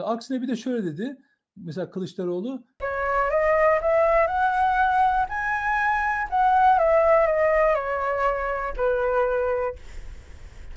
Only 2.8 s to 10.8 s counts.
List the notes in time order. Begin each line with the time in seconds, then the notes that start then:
2.80 C#5
3.30 D#5
3.81 E5
4.27 F#5
5.28 G#5
6.29 F#5
6.78 E5
7.26 D#5
7.74 C#5
8.76 B4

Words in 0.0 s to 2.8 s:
Aksine bir de şöyle dedi. Mesela Kılıçdaroğlu